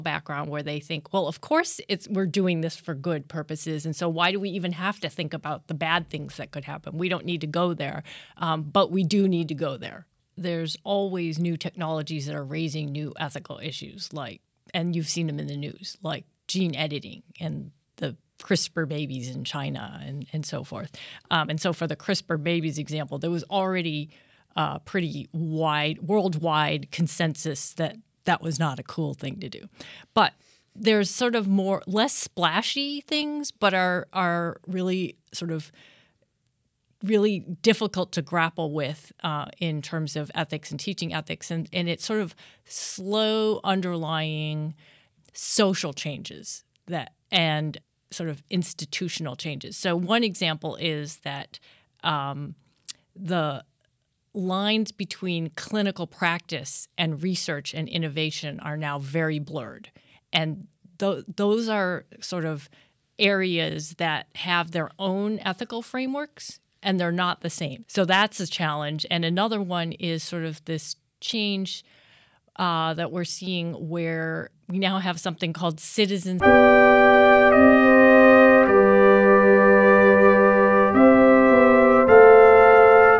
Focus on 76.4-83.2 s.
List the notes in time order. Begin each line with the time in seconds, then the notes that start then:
76.40 B3 G4 D5 G5
77.51 C4 D#5
77.82 C5
78.67 G3 B4 D5
80.93 C4 C5 E5
81.50 B3
82.07 A3 A4 F5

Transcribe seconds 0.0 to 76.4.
background where they think, well, of course it's we're doing this for good purposes, and so why do we even have to think about the bad things that could happen? We don't need to go there, um, but we do need to go there. There's always new technologies that are raising new ethical issues, like, and you've seen them in the news, like gene editing and the CRISPR babies in China and, and so forth. Um, and so for the CRISPR babies example, there was already uh, pretty wide, worldwide consensus that that was not a cool thing to do. But there's sort of more less splashy things, but are are really sort of really difficult to grapple with uh, in terms of ethics and teaching ethics, and and it's sort of slow underlying social changes that and sort of institutional changes. So, one example is that um, the lines between clinical practice and research and innovation are now very blurred. And th- those are sort of areas that have their own ethical frameworks and they're not the same. So, that's a challenge. And another one is sort of this change uh, that we're seeing where we now have something called citizen